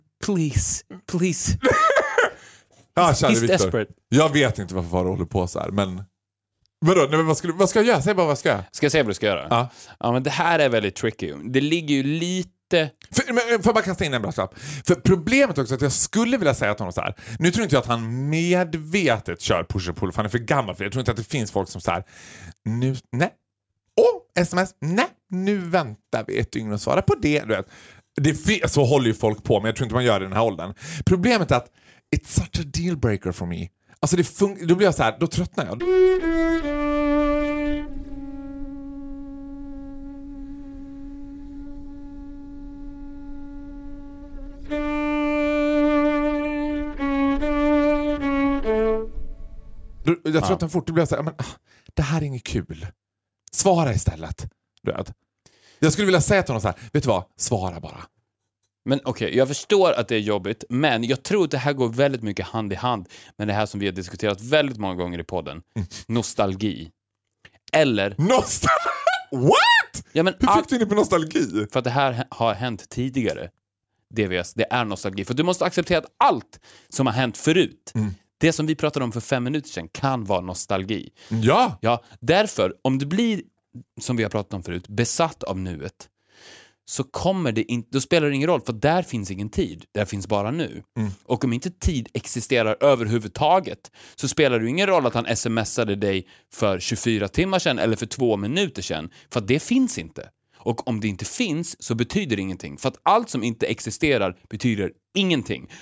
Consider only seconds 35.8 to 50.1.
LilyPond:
\new Staff \with { instrumentName = "viola" } { \time 4/4 \tempo 4 = 145 fis'4 e'4 d'2~ | d'4 cis'2.~ | cis'1~ | cis'1~ |
cis'1~ | cis'4. d'2~ d'8~ | d'2. cis'4 | d'2 cis'4 a4 | }